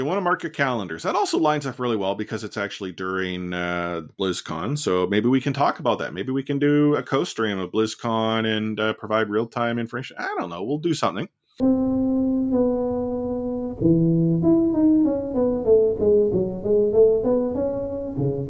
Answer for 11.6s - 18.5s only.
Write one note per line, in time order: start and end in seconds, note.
11.60 12.51 C4
12.51 13.76 B3
13.80 14.42 E3
14.42 14.73 E4
14.73 15.04 D#4
15.04 15.34 C#4
15.34 15.65 B3
15.65 15.96 A3
15.99 16.31 G#3
16.32 16.63 F#3
16.63 16.92 G#3
16.92 17.23 A3
17.23 17.54 B3
17.54 18.17 C#4
18.17 18.48 C#3